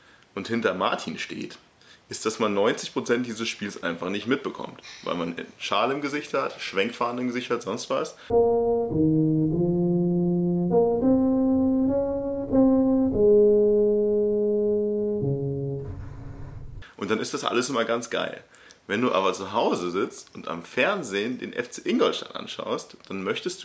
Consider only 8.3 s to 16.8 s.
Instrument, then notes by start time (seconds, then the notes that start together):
tuba
8.30 A#3
8.91 D#3
9.52 F3
10.70 A#3
11.01 C4
11.88 C#4
12.51 C4
13.13 G#3
15.21 C#3